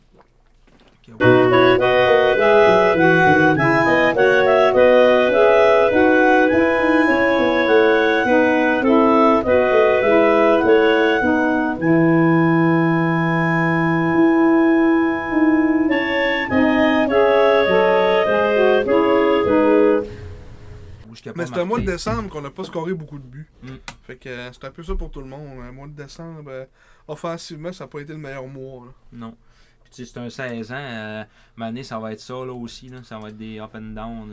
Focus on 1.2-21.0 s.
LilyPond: <<
  \new Staff \with { instrumentName = "clarinet" } { \time 4/4 \tempo 4 = 102 b'8 cis''8 dis''4 e''4 fis''4 | gis''4 fis''8 e''8 dis''4 e''4 | fis''4 gis''2 fis''4~ | fis''4 e''4 dis''4 e''4 |
fis''2 gis''2~ | gis''1~ | gis''4 a''4 gis''4 e''4 | dis''2 cis''4 b'4 | }
  \new Staff \with { instrumentName = "clarinet" } { \time 4/4 fis'4 b'2. | e''8 dis''8 cis''4 b'2~ | b'2 cis''2 | b'4 a'4 b'2 |
cis''4 b'2.~ | b'1~ | b'4 cis''4 dis''4 cis''4~ | cis''4 c''4 gis'2 | }
  \new Staff \with { instrumentName = "saxophone" } { \time 4/4 dis'8 e'8 fis'4 gis'4 fis'4 | e'4 fis'2 gis'4 | fis'4 e'2. | dis'4 e'4 fis'4 e'4~ |
e'4 dis'4 e'2~ | e'1~ | e'2 dis'4 gis'4 | a'4 gis'8 fis'8 e'4 dis'4 | }
  \new Staff \with { instrumentName = "tuba" } { \time 4/4 b,4 b8 ais8 gis8 fis8 e8 dis8 | cis8 b8 ais4 b4 cis'4 | dis'4 e'8 dis'8 cis'8 b8 a4 | b4 c'4 b8 a8 gis4 |
a4 b4 e2~ | e2 e'2 | dis'4 cis'4 c'4 cis'4 | fis4 gis4 cis'4 gis4 | }
>>